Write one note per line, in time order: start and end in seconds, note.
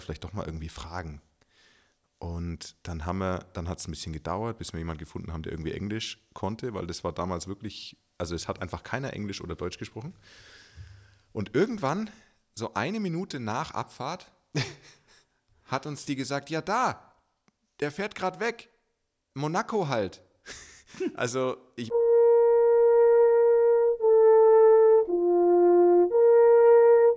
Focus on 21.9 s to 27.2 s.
21.90 24.00 A#4
24.00 25.05 A4
25.08 26.11 F4
26.11 27.16 A#4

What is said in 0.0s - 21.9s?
vielleicht doch mal irgendwie fragen. Und dann haben wir, dann hat es ein bisschen gedauert, bis wir jemanden gefunden haben, der irgendwie Englisch konnte, weil das war damals wirklich, also es hat einfach keiner Englisch oder Deutsch gesprochen. Und irgendwann, so eine Minute nach Abfahrt, hat uns die gesagt, ja da, der fährt gerade weg. Monaco halt. Also ich,